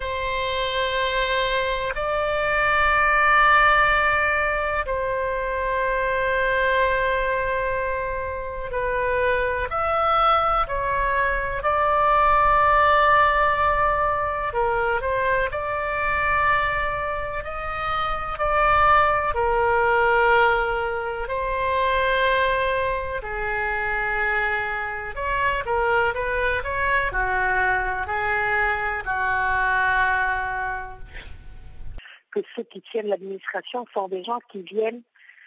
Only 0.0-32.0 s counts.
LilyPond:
\new Staff \with { instrumentName = "oboe" } { \time 4/4 \tempo 4 = 62 c''2 d''2~ | d''4 c''2.~ | c''4 b'4 e''4 cis''4 | d''2. ais'8 c''8 |
d''2 dis''4 d''4 | ais'2 c''2 | gis'2 cis''8 ais'8 b'8 cis''8 | fis'4 gis'4 fis'2 | }